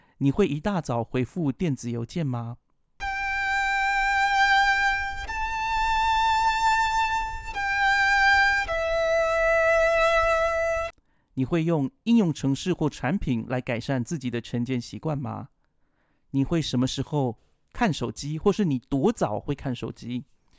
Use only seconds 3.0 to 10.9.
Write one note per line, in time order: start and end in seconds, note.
3.00 5.26 G5
5.27 7.53 A5
7.53 8.67 G5
8.67 10.90 E5